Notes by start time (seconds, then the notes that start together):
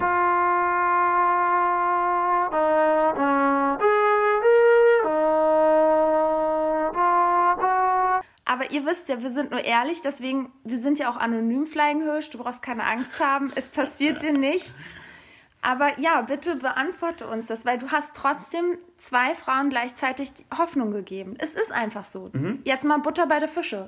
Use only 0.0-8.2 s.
0.00 F4
2.51 D#4
3.15 C#4
3.80 G#4
4.42 A#4
5.03 D#4
6.93 F4
7.60 F#4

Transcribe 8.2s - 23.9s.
Aber ihr wisst ja, wir sind nur ehrlich, deswegen, wir sind ja auch anonym, Flying Hirsch. Du brauchst keine Angst haben, es passiert dir nichts. Aber ja, bitte beantworte uns das, weil du hast trotzdem zwei Frauen gleichzeitig Hoffnung gegeben. Es ist einfach so. Jetzt mal Butter bei der Fische.